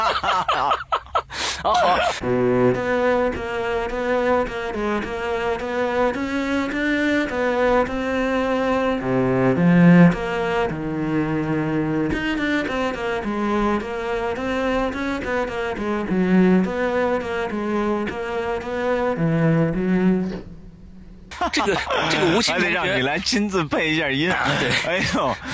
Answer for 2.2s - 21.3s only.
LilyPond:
\new Staff \with { instrumentName = "cello" } { \time 4/4 \tempo 4 = 106 b,4 b4 ais4 b4 | ais8 gis8 ais4 b4 cis'4 | d'4 b4 c'2 | c4 f4 ais4 dis4~ |
dis4. dis'8 d'8 c'8 ais8 gis8~ | gis8 ais4 c'4 cis'8 b8 ais8 | gis8 fis4 b4 ais8 gis4 | ais4 b4 e4 fis4 | }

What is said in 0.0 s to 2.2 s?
啊好，